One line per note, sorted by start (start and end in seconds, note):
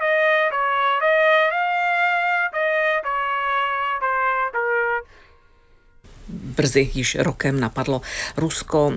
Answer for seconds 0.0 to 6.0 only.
0.00 0.50 D#5
0.51 1.00 C#5
1.00 1.51 D#5
1.51 2.52 F5
2.52 3.03 D#5
3.03 4.01 C#5
4.01 4.51 C5
4.53 5.04 A#4